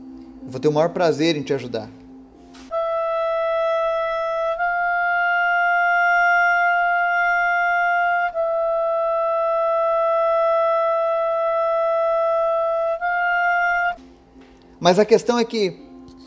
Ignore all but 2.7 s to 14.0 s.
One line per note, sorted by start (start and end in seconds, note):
2.70 4.56 E5
4.56 8.31 F5
8.32 12.99 E5
12.99 13.92 F5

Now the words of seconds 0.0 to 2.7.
Eu vou ter o maior prazer em te ajudar.